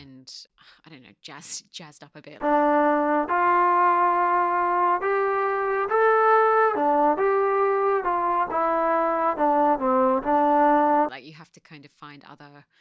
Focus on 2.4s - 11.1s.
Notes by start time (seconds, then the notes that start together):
2.41 D4
3.28 F4
5.01 G4
5.89 A4
6.75 D4
7.17 G4
8.03 F4
8.51 E4
9.36 D4
9.78 C4
10.22 D4